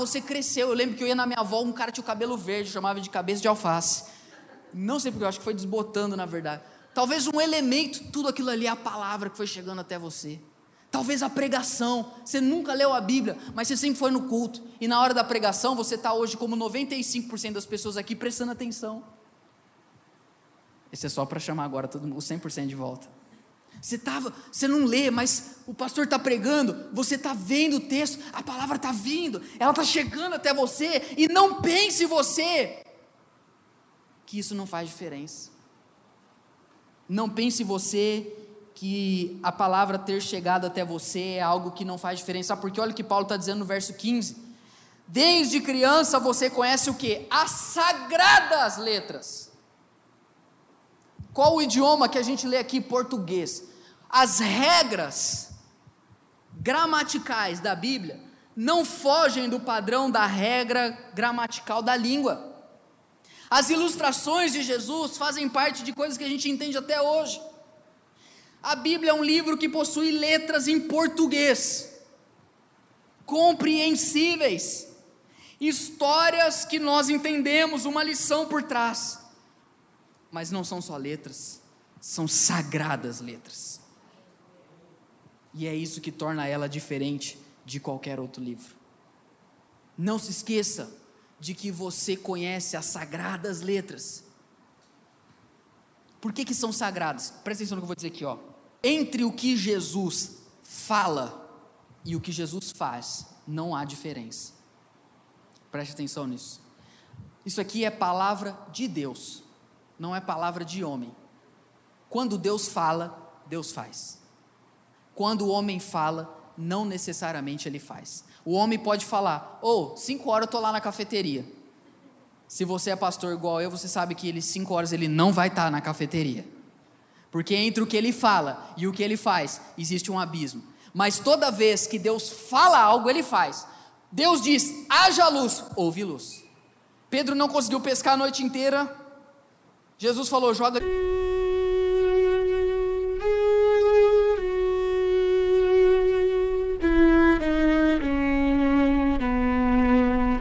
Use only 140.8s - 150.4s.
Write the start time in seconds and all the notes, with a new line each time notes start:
140.80 F#4
143.20 G#4
144.37 F#4
146.81 E4
147.40 D#4
148.00 C#4
149.19 B3